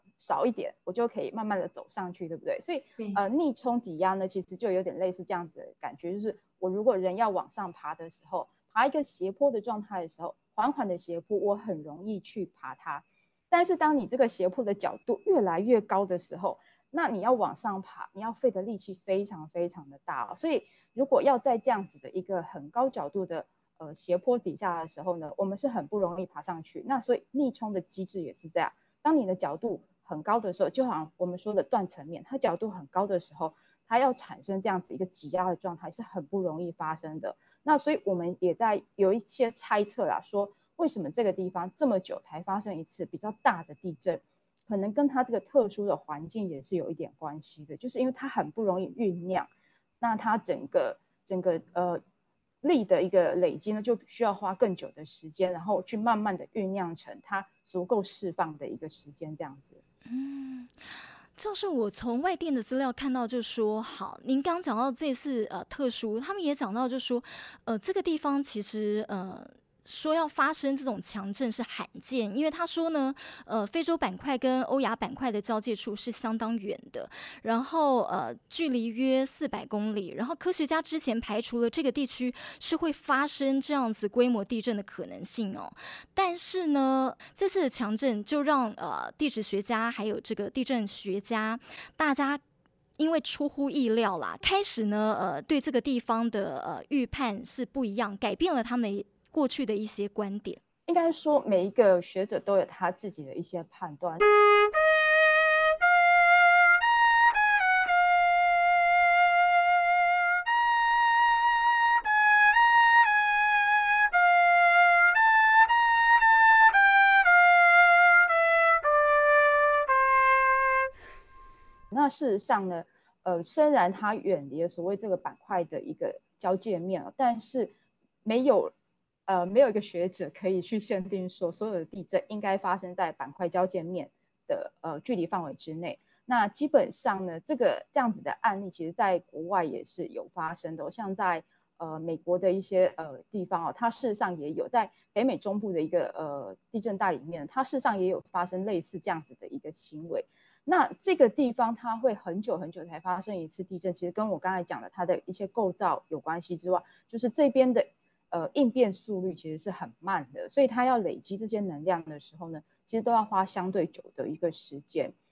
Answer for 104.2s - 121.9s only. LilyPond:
\new Staff \with { instrumentName = "trumpet" } { \time 4/4 \tempo 4 = 115 gis'4 dis''2 f''4~ | f''4 ais''4 gis''8 fis''8 f''4~ | f''1 | ais''2. gis''4 |
ais''4 gis''2 f''4~ | f''4 a''4 ais''4 a''4 | g''4 f''2 e''4 | d''2 c''2 | }